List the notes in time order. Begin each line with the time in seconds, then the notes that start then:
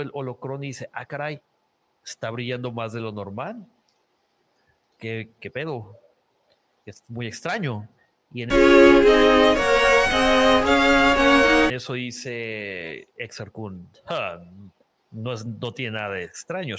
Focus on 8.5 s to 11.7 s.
8.50 C#4 F4 G#4 C#5
9.03 C4 D#4 D#5
9.53 A#3 A#4 C#5 F#5
10.10 C4 G#4 D#5
10.63 C#4 C#5 F5
11.15 A#3 C#4 F#5
11.43 D#4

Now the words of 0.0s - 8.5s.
el holocrón y dice, ah, caray, está brillando más de lo normal. ¿Qué, qué pedo? Es muy extraño. Y en